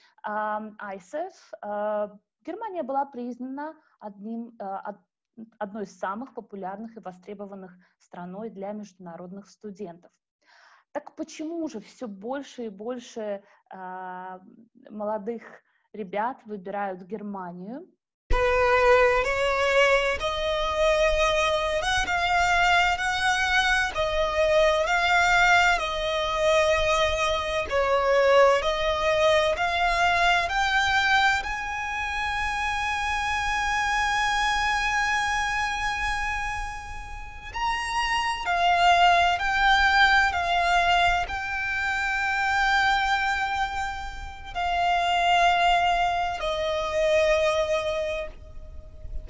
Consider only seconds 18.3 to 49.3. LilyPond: \new Staff \with { instrumentName = "violin" } { \time 4/4 \tempo 4 = 64 b'4 cis''4 dis''4.~ dis''16 fis''16 | f''4 fis''4 dis''4 f''4 | dis''2 cis''4 dis''4 | f''4 g''4 gis''2~ |
gis''1~ | gis''8 ais''4 f''4 g''4 f''8~ | f''8 g''2.~ g''8 | f''2 dis''2 | }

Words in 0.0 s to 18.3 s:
ISEF Германия была признана одним, э, одной из самых популярных и востребованных страной для международных студентов. Так почему же все больше и больше э, молодых ребят выбирают Германию?